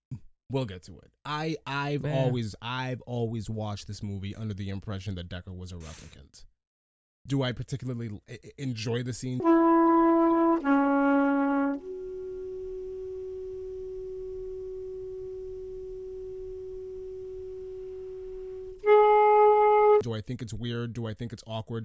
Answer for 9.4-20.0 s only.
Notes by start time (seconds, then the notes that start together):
9.40 E4
10.60 C#4
11.75 F#4
18.83 G#4